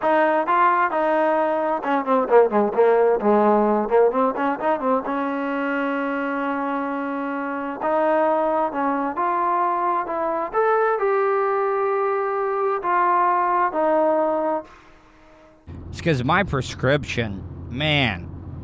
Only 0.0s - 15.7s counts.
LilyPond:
\new Staff \with { instrumentName = "trombone" } { \time 4/4 \tempo 4 = 131 dis'4 f'4 dis'2 | cis'8 c'8 ais8 gis8 ais4 gis4~ | gis8 ais8 c'8 cis'8 dis'8 c'8 cis'4~ | cis'1~ |
cis'4 dis'2 cis'4 | f'2 e'4 a'4 | g'1 | f'2 dis'2 | }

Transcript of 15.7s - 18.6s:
It's because my prescription, man,